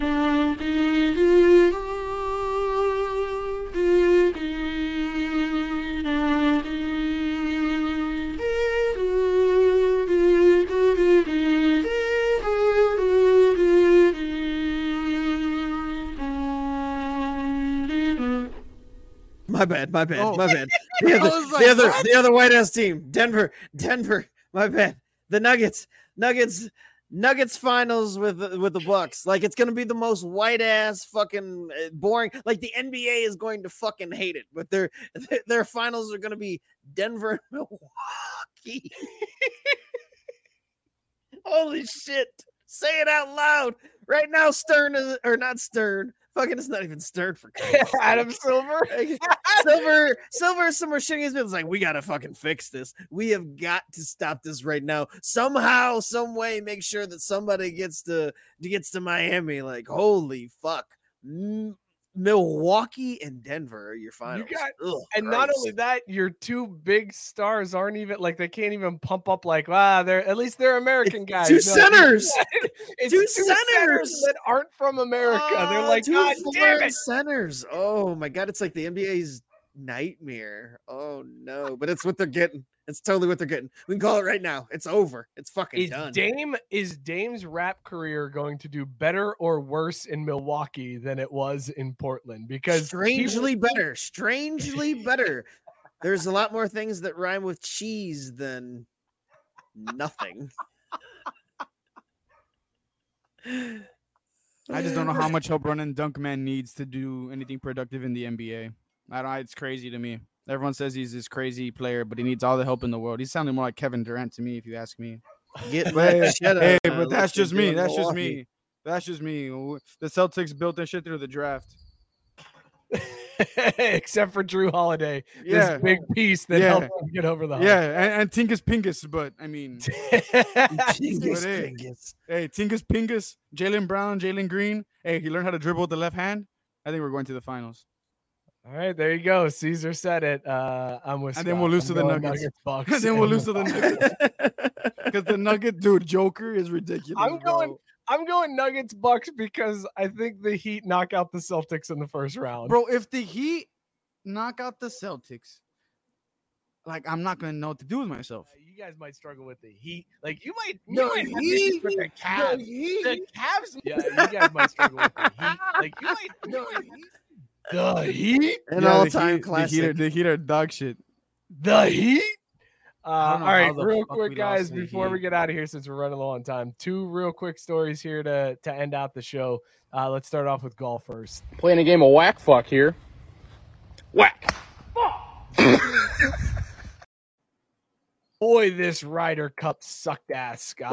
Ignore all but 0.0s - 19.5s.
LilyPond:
\new Staff \with { instrumentName = "viola" } { \time 4/4 \tempo 4 = 104 d'4 dis'4 f'4 g'4~ | g'2~ g'8 f'4 dis'8~ | dis'2~ dis'8 d'4 dis'8~ | dis'2~ dis'8 ais'4 fis'8~ |
fis'4. f'4 fis'8 f'8 dis'8~ | dis'8 ais'4 gis'4 fis'4 f'8~ | f'8 dis'2.~ dis'8 | cis'2. dis'8 b8 | }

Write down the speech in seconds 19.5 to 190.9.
My bad, my bad, Oh. my bad. The other, was the other, what? the other white ass team, Denver, Denver. My bad. The Nuggets, Nuggets, Nuggets finals with with the Bucks. Like it's gonna be the most white ass fucking uh, boring. Like the NBA is going to fucking hate it, but their their finals are gonna be Denver and Milwaukee. Holy shit! Say it out loud right now. Stern is or not Stern. Fucking, it's not even stirred for. Adam Silver. Silver, Silver, is somewhere shitting his pants. Like, we gotta fucking fix this. We have got to stop this right now. Somehow, some way, make sure that somebody gets to gets to Miami. Like, holy fuck, M- Milwaukee and Denver are your finals. You got- Ugh, And not only that, your two big stars aren't even like they can't even pump up like ah they're at least they're American guys. two No, centers. it's Two two centers centers. that aren't from America. they're Ah, like, two God damn it. centers. Oh my god, it's like the NBA's nightmare. Oh no, but it's what they're getting. It's totally what they're getting. We can call it right now. It's over. It's fucking Is done. Dame is Dame's rap career going to do better or worse in Milwaukee than it was in Portland? Because he- strangely better. Strangely better. There's a lot more things that rhyme with cheese than nothing. I just don't know how much help running dunk man needs to do anything productive in the NBA. I don't. It's crazy to me. Everyone says he's this crazy player, but he needs all the help in the world. He's sounding more like Kevin Durant to me, if you ask me. Get But, that shit hey, out, but that's just me. do in That's just me. That's just me. The Celtics built their shit through the draft. except for Jrue Holiday, Yeah. this big piece that Yeah. helped him get over the hump. Yeah, and, and Tingus Pingus, but I mean, Dingus, But hey, dingus. hey, Tingus Pingus, Jaylen Brown, Jalen Green. Hey, he learned how to dribble with the left hand. I think we're going to the finals. All right, there you go. Cesar said it. Uh, I'm with. And then we'll lose I'm to the Nuggets. Bucks, And then we'll lose to the Nuggets. Because the Nugget, dude, Joker is ridiculous. I'm going- bro. I'm going Nuggets Bucks because I think the Heat knock out the Celtics in the first round. bro. If the Heat knock out the Celtics, like I'm not gonna know what to do with myself. Uh, you guys might struggle with the Heat. Like you might, you The might have Heat? issues with the The Cavs. Heat? The Cavs, yeah, you guys might struggle with the Heat. Like you might, you might the Heat, An Yeah, all-time Heat- The classic. Heat, are, the Heat are dog shit. the Heat. Uh, don't all know right, how the real quick, guys, before we get out of here, since we're running low on time, two real quick stories here to to end out the show. Uh, let's start off with golf first. Playing a game of whack fuck here. Whack. Boy, this Ryder Cup sucked ass, Scott.